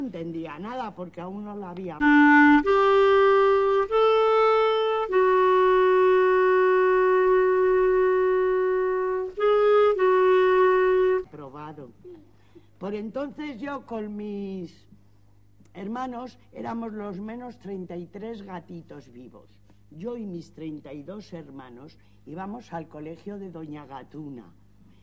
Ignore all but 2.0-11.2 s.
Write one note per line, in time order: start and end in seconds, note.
2.00 2.62 D4
2.63 3.88 G4
3.88 5.09 A4
5.09 9.30 F#4
9.36 9.95 G#4
9.95 11.20 F#4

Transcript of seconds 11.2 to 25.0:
probado. Por entonces yo con mis hermanos éramos los menos 33 gatitos vivos. Yo y mis 32 hermanos íbamos al colegio de Doña Gatuna